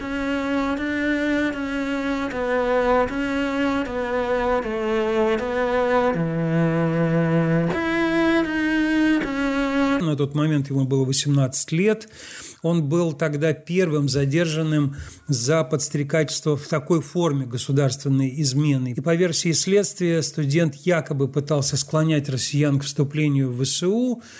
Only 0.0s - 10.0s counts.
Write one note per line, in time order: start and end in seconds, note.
0.00 0.77 C#4
0.77 1.53 D4
1.53 2.30 C#4
2.31 3.08 B3
3.09 3.86 C#4
3.86 4.63 B3
4.63 5.39 A3
5.39 6.14 B3
6.14 7.68 E3
7.73 8.44 E4
8.44 9.21 D#4
9.23 10.00 C#4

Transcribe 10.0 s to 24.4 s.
На тот момент ему было 18 лет. Он был тогда первым задержанным за подстрекательство в такой форме государственной измены. И по версии следствия студент якобы пытался склонять россиян к вступлению в ВСУ.